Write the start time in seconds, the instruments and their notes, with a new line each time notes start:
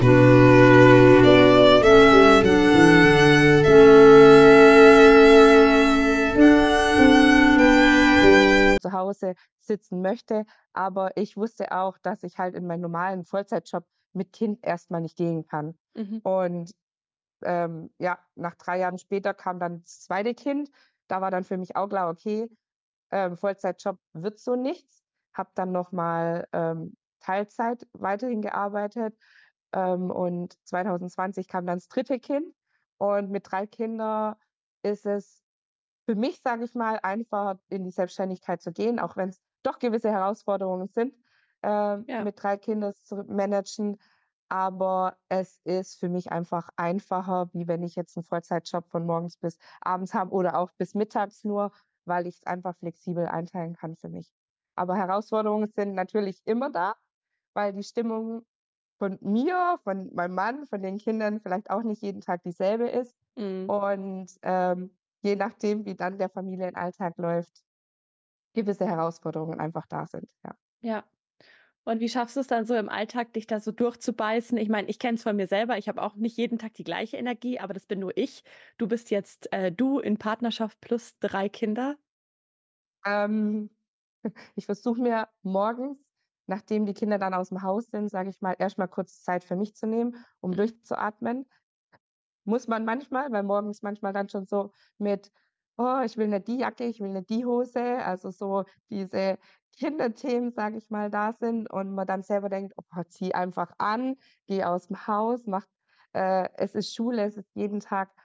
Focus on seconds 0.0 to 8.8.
0.00 tuba B2, clarinet D4, viola F#4, violin B4
1.23 tuba B3, violin D5
1.81 tuba A3, clarinet C#4, viola A4, violin E5
2.11 tuba G3
2.42 tuba F#3, clarinet D4, violin F#5
2.74 tuba E3
3.03 tuba D3
3.63 tuba A3, clarinet C#4, violin E5
6.35 tuba D4, clarinet D4, violin F#5
6.98 tuba C4
7.57 tuba B3, viola B4, violin G5
8.21 tuba G3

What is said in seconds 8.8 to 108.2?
zu Hause sitzen möchte. Aber ich wusste auch, dass ich halt in meinen normalen Vollzeitjob mit Kind erstmal nicht gehen kann. Mhm. Und ähm, ja, nach drei Jahren später kam dann das zweite Kind. Da war dann für mich auch klar, okay, ähm, Vollzeitjob wird so nichts. Hab dann nochmal ähm, Teilzeit weiterhin gearbeitet. Ähm, und 2020 kam dann das dritte Kind. Und mit drei Kindern ist es für mich, sage ich mal, einfach in die Selbstständigkeit zu gehen, auch wenn es doch gewisse Herausforderungen sind äh, ja. mit drei Kindern zu managen. Aber es ist für mich einfach einfacher, wie wenn ich jetzt einen Vollzeitjob von morgens bis abends habe oder auch bis mittags nur, weil ich es einfach flexibel einteilen kann für mich. Aber Herausforderungen sind natürlich immer da, weil die Stimmung von mir, von meinem Mann, von den Kindern vielleicht auch nicht jeden Tag dieselbe ist. Mhm. Und ähm, je nachdem, wie dann der Familienalltag läuft, gewisse Herausforderungen einfach da sind. Ja. Ja. Und wie schaffst du es dann so im Alltag, dich da so durchzubeißen? Ich meine, ich kenne es von mir selber. Ich habe auch nicht jeden Tag die gleiche Energie, aber das bin nur ich. Du bist jetzt äh, du in Partnerschaft plus drei Kinder. Ähm, ich versuche mir morgens nachdem die Kinder dann aus dem Haus sind, sage ich mal, erstmal kurz Zeit für mich zu nehmen, um durchzuatmen. Muss man manchmal, weil morgens manchmal dann schon so mit, oh, ich will nicht die Jacke, ich will nicht die Hose, also so diese Kinderthemen, sage ich mal, da sind und man dann selber denkt, oh, zieh einfach an, geh aus dem Haus, mach, äh, es ist Schule, es ist jeden Tag